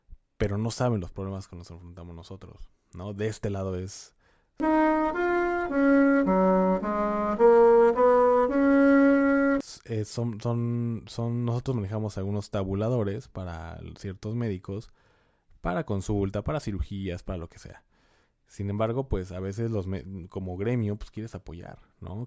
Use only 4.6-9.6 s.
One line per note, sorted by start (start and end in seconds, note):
4.60 5.14 D#4
5.14 5.69 F4
5.69 6.25 C#4
6.25 6.80 F#3
6.81 7.37 G#3
7.38 7.93 A#3
7.94 8.48 B3
8.48 9.59 C#4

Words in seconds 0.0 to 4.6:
pero no saben los problemas que nos enfrentamos nosotros, ¿no? De este lado es,